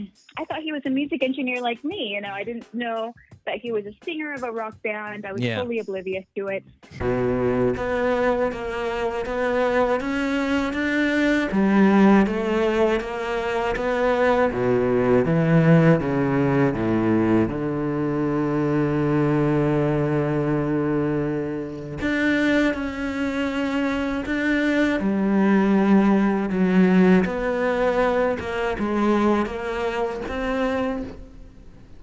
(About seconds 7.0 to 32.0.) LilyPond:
\new Staff \with { instrumentName = "cello" } { \time 4/4 \tempo 4 = 80 b,4 b4 ais4 b4 | cis'4 d'4 g4 a4 | ais4 b4 b,4 e4 | cis4 a,4 d2~ |
d1 | d'4 cis'2 d'4 | g2 fis4 b4~ | b8 ais8 gis4 ais4 c'4 | }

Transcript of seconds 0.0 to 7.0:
I thought he was a music engineer like me. You know, I didn't know that he was a singer of a rock band. I was Yeah. fully oblivious to it.